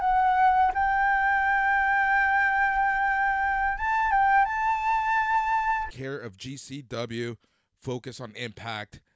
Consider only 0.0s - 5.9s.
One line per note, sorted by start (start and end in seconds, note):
0.00 0.71 F#5
0.74 3.77 G5
3.77 4.11 A5
4.11 4.44 G5
4.44 5.87 A5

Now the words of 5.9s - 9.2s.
care of GCW. Focus on Impact.